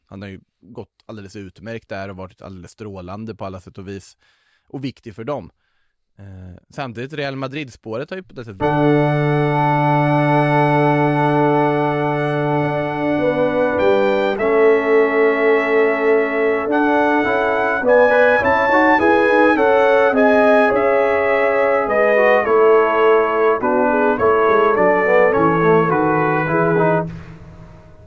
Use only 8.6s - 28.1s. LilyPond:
<<
  \new Staff \with { instrumentName = "trumpet" } { \time 4/4 \tempo 4 = 104 fis''1~ | fis''1~ | fis''4 g''4 e''2~ | e''2 fis''2 |
gis''4 a''4 gis''4 fis''4 | gis''4 e''2 dis''4 | cis''2 b'4 cis''4 | d''4 cis''4 b'2 | }
  \new Staff \with { instrumentName = "horn" } { \time 4/4 a'1~ | a'1 | b'2 a'2~ | a'1 |
d''4 cis''4 b'4 cis''4 | dis''4 cis''2 b'4 | a'2 fis'8 gis'8 a'4~ | a'2. gis'4 | }
  \new Staff \with { instrumentName = "trombone" } { \time 4/4 d'1~ | d'1~ | d'2 cis'2~ | cis'2 d'4 e'4 |
b8 b'8 e'8 fis'8 gis'4 a'4 | gis'2.~ gis'8 fis'8 | e'2 d'4 e'4 | d'8 b8 cis'8 a8 fis'4 e'8 dis'8 | }
  \new Staff \with { instrumentName = "tuba" } { \time 4/4 d1~ | d2. d'4 | b4 g4 a2~ | a2 d'4 cis'4 |
b4 cis'8 dis'8 e'8 dis'8 cis'4 | c'4 cis'2 gis4 | a2 b4 a8 gis8 | fis4 e4 dis4 e4 | }
>>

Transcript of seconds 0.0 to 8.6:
han har ju gått alldeles utmärkt där och varit alldeles strålande på alla sätt och vis och viktig för dem. Eh, samtidigt, Real Madrid-spåret har ju på det sättet